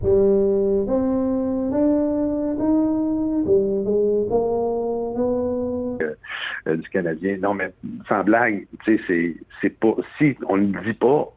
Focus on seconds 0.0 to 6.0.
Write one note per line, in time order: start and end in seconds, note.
0.02 0.86 G3
0.86 1.71 C4
1.71 2.56 D4
2.59 3.44 D#4
3.46 3.84 G3
3.84 4.27 G#3
4.30 5.14 A#3
5.14 6.00 B3